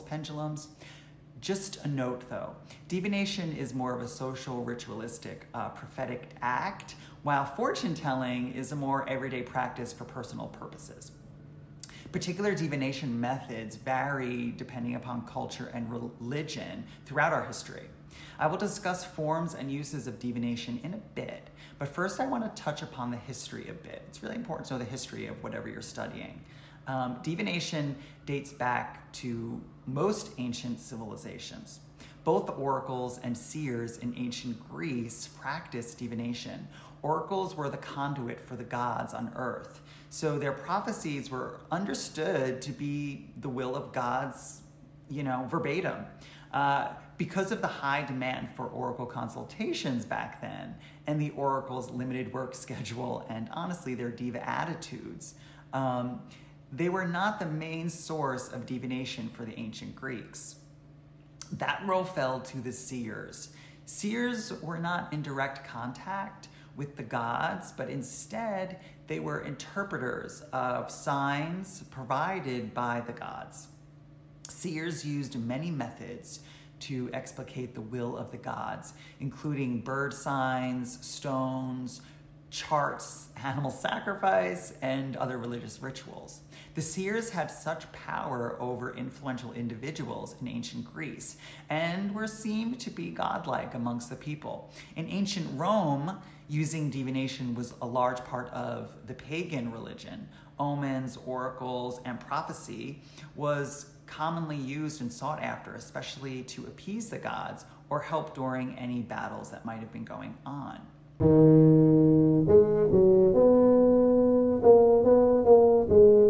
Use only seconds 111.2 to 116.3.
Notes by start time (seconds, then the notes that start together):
111.20 D#3
112.47 G#3
112.91 F#3
113.34 B3
114.62 A#3
115.04 B3
115.44 A#3
115.89 G#3